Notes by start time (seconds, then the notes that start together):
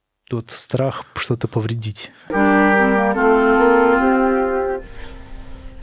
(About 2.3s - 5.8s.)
2.30 G3 D4 G4 A#4
2.76 C4
2.95 A#3
3.13 A3 C4 F4 A4
3.57 A#3
3.99 C4 G4